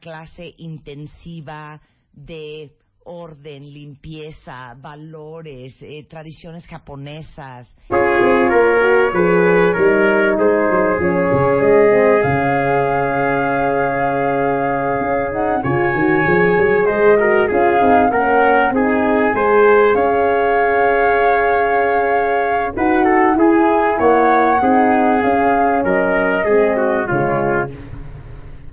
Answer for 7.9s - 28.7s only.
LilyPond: <<
  \new Staff \with { instrumentName = "flute" } { \time 4/4 \tempo 4 = 97 cis''1 | c''4 cis''4 dis''4 f''4~ | f''1 | fis''8 gis''2 dis''4 f''8~ |
f''8 fis''4 gis''2 f''8~ | f''1 | fis''4 gis''4 fis''2 | f''4 dis''2 cis''4 | }
  \new Staff \with { instrumentName = "trumpet" } { \time 4/4 gis'4 ais'4 b'4 ais'4 | gis'1~ | gis'1~ | gis'8 cis''2 c''8 ais'8 gis'8~ |
gis'8 ais'4 gis'4 c''4 cis''8~ | cis''1 | b'8 a'8 gis'4 cis''4 gis'4~ | gis'4 ais'4 gis'8 fis'8 f'4 | }
  \new Staff \with { instrumentName = "horn" } { \time 4/4 f'4. fis'8 gis'4 dis'4~ | dis'4 cis'4. c'8 cis'4~ | cis'1 | dis'8 f'8 fis'8 gis'4. fis'8 f'8 |
dis'8 cis'4 dis'4 gis'4.~ | gis'1 | fis'4 e'2 dis'4 | cis'2 c'4 gis4 | }
  \new Staff \with { instrumentName = "tuba" } { \time 4/4 cis'8 c'8 ais4 f4 g4 | gis8 fis8 f8 cis8 gis4 cis4~ | cis2.~ cis8 cis'8~ | cis'8 cis8 dis8 f8 fis8 gis4 cis'8 |
c'8 ais4 c'4 gis4 cis'8~ | cis'1 | dis'4 e'4 ais4 c'4 | cis'4 fis4 gis4 cis4 | }
>>